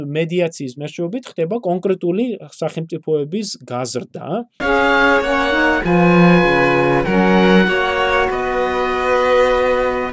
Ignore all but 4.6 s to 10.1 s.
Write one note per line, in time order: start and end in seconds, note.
4.60 5.20 C#4
4.60 5.23 G#4
4.60 5.83 C#5
4.60 5.21 F5
5.20 5.81 A#3
5.20 5.51 C#4
5.20 5.83 F#5
5.51 5.81 D#4
5.81 6.43 F3
5.81 7.04 F4
5.81 7.05 B4
5.81 7.04 G#5
6.43 7.04 C#3
7.04 7.67 F#3
7.04 7.64 C#4
7.04 7.66 A#4
7.04 8.26 F#5
7.64 8.28 A#3
7.64 10.09 F#4
7.64 8.29 C#5
8.29 10.12 B3
8.29 10.12 B4
8.29 10.12 D#5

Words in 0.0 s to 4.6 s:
მედიაციის მეშვეობით ხდება კონკრეტული სახელმწიფოების გაზრდა